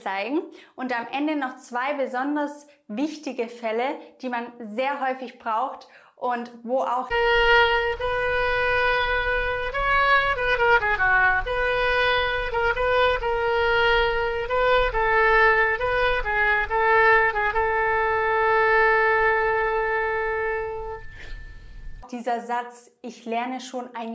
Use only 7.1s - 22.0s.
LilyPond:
\new Staff \with { instrumentName = "oboe" } { \time 4/4 \tempo 4 = 138 ais'2 b'2~ | b'2 cis''4. b'8 | ais'8 gis'8 fis'4 b'2~ | b'8 ais'8 b'4 ais'2~ |
ais'4 b'4 a'2 | b'4 gis'4 a'4. gis'8 | a'1~ | a'1 | }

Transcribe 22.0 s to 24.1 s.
dieser Satz, ich lerne schon ein